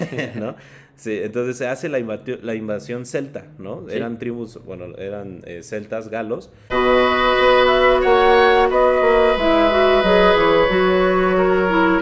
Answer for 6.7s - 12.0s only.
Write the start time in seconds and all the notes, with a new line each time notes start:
6.70 B2 F#4 B4 D#5
7.38 B3
7.66 E5
8.01 A#3 C#5 F#5
8.69 B3 B4 D#5
9.01 A#3
9.36 G#3 E4 E5
9.69 F#4
10.02 F#3 G#4 D#5
10.34 E3 C#5
10.68 F#3 F#4
11.37 A#4
11.68 E4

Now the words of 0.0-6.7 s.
¿no? entonces se hace la, la invasión celta, ¿no? Eran tribus, bueno, eran eh, celtas galos,